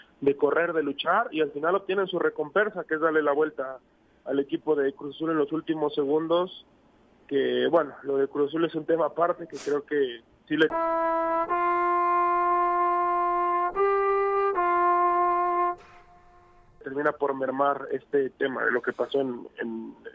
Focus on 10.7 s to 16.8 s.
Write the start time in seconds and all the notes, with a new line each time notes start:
10.70 E4
11.48 F4
13.75 G4
14.54 F4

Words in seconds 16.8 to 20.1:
termina por mermar este tema de lo que pasó en